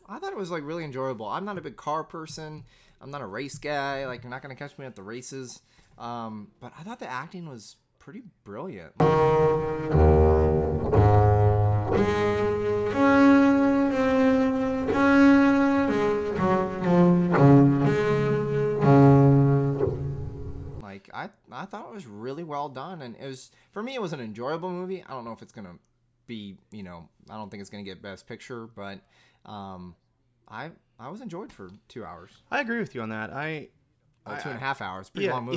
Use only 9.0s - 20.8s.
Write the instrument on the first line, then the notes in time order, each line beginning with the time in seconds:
double bass
9.00 D#3
9.93 D#2
10.94 G#2
11.95 G#3
12.93 C#4
13.90 C4
14.92 C#4
15.88 G#3
16.38 F#3
16.84 F3
17.37 C#3
17.84 G#3
18.82 C#3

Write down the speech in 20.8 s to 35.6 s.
Like I, I thought it was really well done, and it was for me. It was an enjoyable movie. I don't know if it's gonna be, you know, I don't think it's gonna get Best Picture, but um, I, I was enjoyed for two hours, I agree with you on that. I, well, two and a half hours. Pretty yeah, long movie.